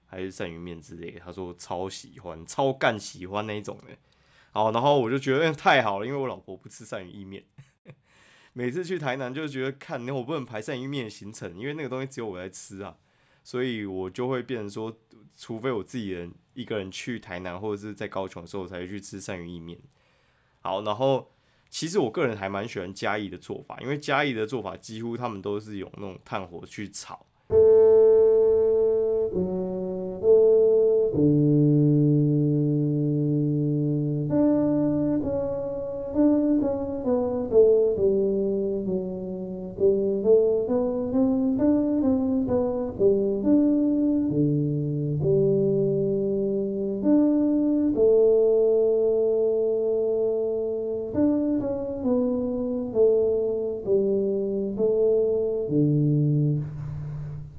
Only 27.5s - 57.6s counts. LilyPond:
\new Staff \with { instrumentName = "tuba" } { \time 4/4 \tempo 4 = 66 a2 fis4 a4 | d2.~ d8 d'8~ | d'8 cis'4 d'8 cis'8 b8 a8 g8~ | g8 fis4 g8 a8 b8 c'8 d'8 |
c'8 b8 g8 d'4 d4 g8~ | g4. d'4 a4.~ | a2 d'8 cis'8 b4 | a4 g4 a4 d4 | }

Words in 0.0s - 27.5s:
还是鳝鱼面之类？”他说超喜欢，超干喜欢那一种的。好，然后我就觉得太好了，因为我老婆不吃鳝鱼意面。每次去台南就觉得看那我不能排鳝鱼面的行程，因为那个东西只有我在吃啊，所以我就会变成说，除非我自己人一个人去台南或者是在高雄的时候，我才会去吃鳝鱼意面。好，然后其实我个人还蛮喜欢嘉义的做法，因为嘉义的做法几乎他们都是用那种炭火去炒。